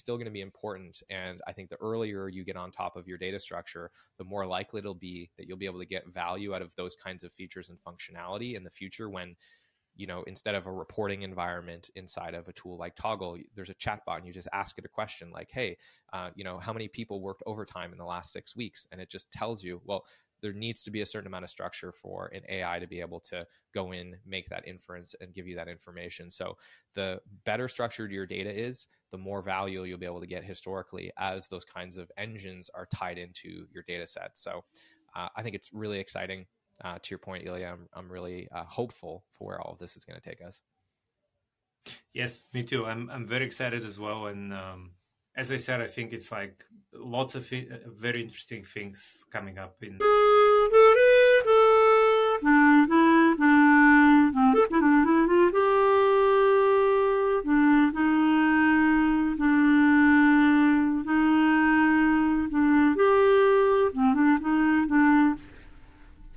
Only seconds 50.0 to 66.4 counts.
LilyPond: \new Staff \with { instrumentName = "clarinet" } { \time 4/4 \tempo 4 = 125 gis'4. a'8 b'4 a'4~ | a'4 d'4 e'4 d'4~ | d'4 c'8 a'16 e'16 d'8 e'8 f'8 g'8~ | g'2.~ g'8 d'8~ |
d'8 dis'2. d'8~ | d'2. dis'4~ | dis'2 d'4 g'4~ | g'4 c'8 d'8 dis'4 d'4 | }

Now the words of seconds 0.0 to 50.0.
still going to be important. And I think the earlier you get on top of your data structure, the more likely it'll be that you'll be able to get value out of those kinds of features and functionality in the future when you know instead of a reporting environment inside of a tool like Toggl, there's a chatbot and you just ask it a question like hey uh, you know how many people worked overtime in the last six weeks and it just tells you well there needs to be a certain amount of structure for an AI to be able to go in, make that inference, and give you that information. So the better structured your data is, the more value you'll be able to get historically as those kinds of engines are tied into your data set. So uh, I think it's really exciting. Uh, to your point, Ilia, I'm, I'm really uh, hopeful for where all of this is going to take us. Yes, me too. I'm I'm very excited as well, and um, as I said, I think it's like lots of very interesting things coming up in